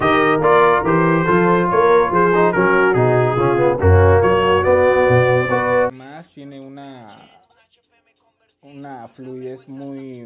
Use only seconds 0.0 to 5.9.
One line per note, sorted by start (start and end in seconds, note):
0.00 0.40 D#3
0.00 0.39 G4
0.00 1.24 A#4
0.00 0.41 D#5
0.40 0.82 A#3
0.40 0.84 F4
0.40 0.84 D5
0.83 1.25 E3
0.83 1.26 G4
0.83 1.70 C5
1.24 1.70 F3
1.24 2.32 F4
1.24 1.66 A4
1.70 2.10 A#3
1.70 2.11 A#4
1.70 2.12 C#5
2.10 2.53 F3
2.10 2.54 G#4
2.10 2.52 C5
2.34 2.55 D#4
2.52 2.94 F#3
2.52 2.95 C#4
2.52 3.35 F#4
2.52 2.93 A#4
2.93 3.37 B2
2.93 3.37 D#4
2.93 3.78 G#4
3.35 3.79 C#3
3.35 3.57 C#4
3.35 3.77 F4
3.57 3.78 B3
3.79 4.23 F#2
3.79 4.63 A#3
3.79 4.21 C#4
3.79 4.21 F#4
4.21 4.65 F#3
4.21 5.49 F#4
4.21 4.63 C#5
4.63 5.47 B3
4.63 5.08 B3
4.63 5.90 D5
5.08 5.49 B2
5.49 5.90 B3
5.49 5.90 F#4
5.49 5.90 B4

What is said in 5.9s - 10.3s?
más tiene una una fluidez muy